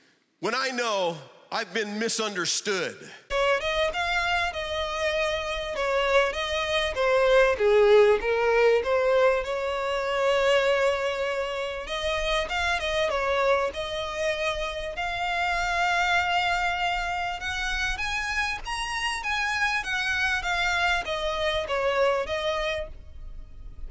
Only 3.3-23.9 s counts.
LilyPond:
\new Staff \with { instrumentName = "violin" } { \time 4/4 \tempo 4 = 98 cis''8 dis''8 f''4 dis''2 | cis''4 dis''4 c''4 gis'4 | ais'4 c''4 cis''2~ | cis''2 dis''4 f''8 dis''8 |
cis''4 dis''2 f''4~ | f''2. fis''4 | gis''4 ais''4 gis''4 fis''4 | f''4 dis''4 cis''4 dis''4 | }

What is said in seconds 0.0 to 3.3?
When I know I've been misunderstood.